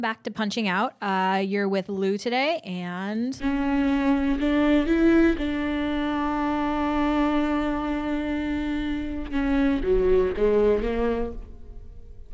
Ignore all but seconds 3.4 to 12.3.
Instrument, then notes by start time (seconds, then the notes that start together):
viola
3.40 C#4
4.39 D4
4.86 E4
5.38 D4
9.31 C#4
9.83 F#3
10.37 G#3
10.82 A#3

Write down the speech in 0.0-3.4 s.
back to Punching Out. Uh, you're with Lou today and